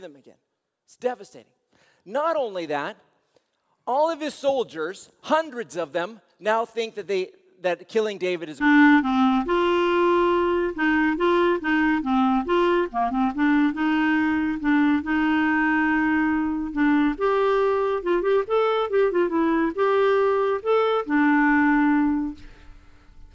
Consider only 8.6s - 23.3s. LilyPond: \new Staff \with { instrumentName = "clarinet" } { \time 4/4 \tempo 4 = 140 d'4 c'4 f'2~ | f'4 dis'4 f'4 dis'4 | c'4 f'4 ais8 c'8 d'4 | dis'2 d'4 dis'4~ |
dis'2. d'4 | g'2 f'8 g'8 a'4 | g'8 f'8 e'4 g'2 | a'4 d'2. | }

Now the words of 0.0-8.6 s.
them again. It's devastating. Not only that, all of his soldiers, hundreds of them, now think that, they, that killing David is